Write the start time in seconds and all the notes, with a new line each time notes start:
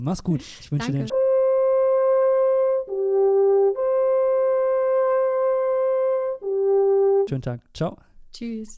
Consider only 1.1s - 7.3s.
1.10 C5
2.87 G4
3.74 C5
6.41 G4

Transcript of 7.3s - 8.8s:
schönen Tag. Ciao. Tschüss.